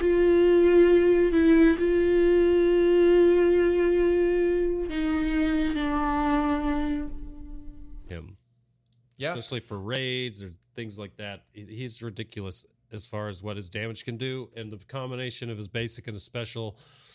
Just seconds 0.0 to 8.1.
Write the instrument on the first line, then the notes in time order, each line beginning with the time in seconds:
viola
0.00 F4
1.32 E4
1.78 F4
4.89 D#4
5.74 D4